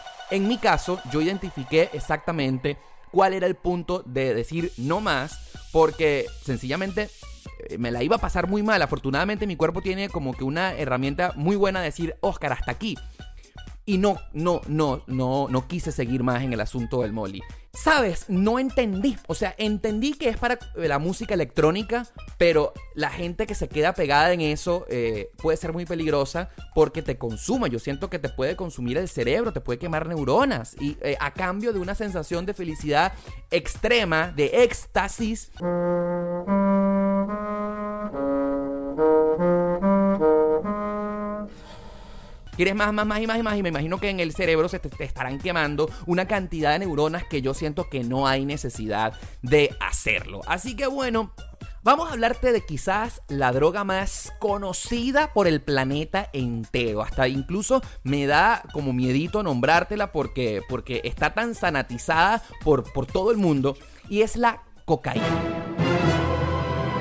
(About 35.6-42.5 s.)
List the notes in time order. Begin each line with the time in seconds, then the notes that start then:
35.60 F3
36.46 G3
37.26 G#3
38.12 C#3
38.96 D#3
39.37 F3
39.80 G3
40.18 D#3
40.63 G#3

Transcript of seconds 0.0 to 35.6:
En mi caso, yo identifiqué exactamente cuál era el punto de decir no más, porque sencillamente eh, me la iba a pasar muy mal. Afortunadamente mi cuerpo tiene como que una herramienta muy buena de decir, Oscar, hasta aquí y no, no, no, no, no quise seguir más en el asunto del Molly. Sabes, no entendí, o sea, entendí que es para la música electrónica, pero la gente que se queda pegada en eso eh, puede ser muy peligrosa porque te consuma. Yo siento que te puede consumir el cerebro, te puede quemar neuronas y eh, a cambio de una sensación de felicidad extrema, de éxtasis,